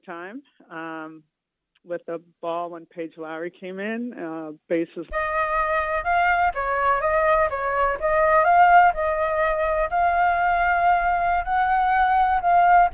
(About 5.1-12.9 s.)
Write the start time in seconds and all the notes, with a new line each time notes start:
5.11 D#5
6.04 F5
6.54 C#5
7.00 D#5
7.50 C#5
8.00 D#5
8.44 F5
8.93 D#5
9.89 F5
11.44 F#5
12.41 F5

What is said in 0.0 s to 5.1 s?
time. Um, with the ball when Paige Lowary came in, uh, bases